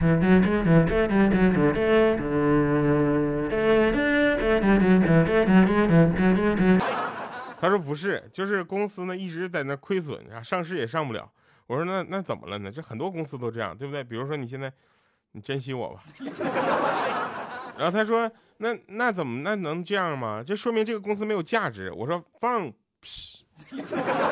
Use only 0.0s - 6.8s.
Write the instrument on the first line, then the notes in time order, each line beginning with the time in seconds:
cello
0.01 E3
0.21 F#3
0.44 G#3
0.65 E3
0.89 A3
1.09 G3
1.33 F#3
1.55 D3
1.74 A3
2.18 D3
3.50 A3
3.93 D4
4.40 A3
4.61 G3
4.80 F#3
5.06 E3
5.26 A3
5.46 F#3
5.67 G#3
5.89 E3
6.18 F#3
6.35 G#3
6.58 F#3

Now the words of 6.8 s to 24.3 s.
他说不是，就是公司呢一直在那亏损啊，上市也上不了。我说那那怎么了呢？这很多公司都这样，对不对？比如说你现在，你珍惜我吧。然后他说那那怎么那能这样吗？这说明这个公司没有价值。我说放屁，